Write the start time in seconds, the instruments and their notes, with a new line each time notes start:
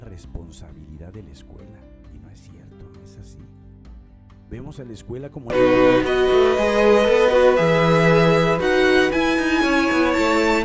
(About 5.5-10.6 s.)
5.50 cello B2, viola D#4, violin F#4 B4
6.02 cello B3, viola F#4, violin B4 D#5
6.31 cello A3
6.57 cello G#3, viola G#4
7.04 cello B3, viola A4
7.31 viola F#4
7.55 cello E3, viola G#4, violin E5
8.59 cello D#4, viola F#4, violin F#5
9.11 viola E4, cello E4, violin G#5
9.37 cello D#4
9.61 cello C#4, violin C#5
9.91 cello B3
10.12 cello A3, violin A5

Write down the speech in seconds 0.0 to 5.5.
responsabilidad de la escuela. Y no es cierto, no es así. Vemos a la escuela como